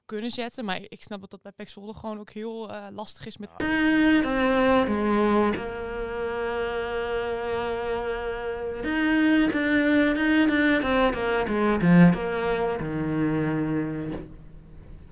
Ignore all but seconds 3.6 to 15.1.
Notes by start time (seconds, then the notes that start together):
3.60 D#4
4.23 C4
4.86 G#3
5.56 A#3
8.84 D#4
9.52 D4
10.15 D#4
10.49 D4
10.82 C4
11.13 A#3
11.47 G#3
11.81 F3
12.13 A#3
12.79 D#3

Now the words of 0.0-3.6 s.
kunnen zetten. Maar ik snap dat dat bij Pek Zwolle gewoon ook heel lastig is met, ja.